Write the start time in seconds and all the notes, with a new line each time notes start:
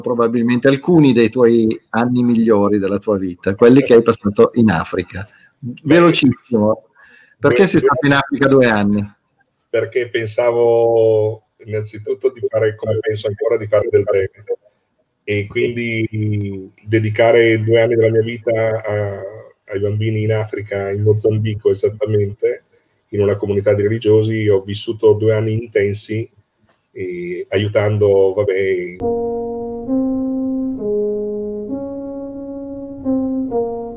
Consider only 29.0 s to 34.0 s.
29.00 A#3
29.86 C4
30.78 G#3
31.68 C#4
33.04 C4
33.50 A#3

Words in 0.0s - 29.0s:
probabilmente alcuni dei tuoi anni migliori della tua vita, quelli che hai passato in Africa. Velocissimo. Perché sei stato in Africa due anni? perché pensavo innanzitutto di fare, come penso ancora, di fare del bene e quindi dedicare due anni della mia vita a- ai bambini in Africa, in Mozambico esattamente, in una comunità di religiosi. Ho vissuto due anni intensi e aiutando, vabbè,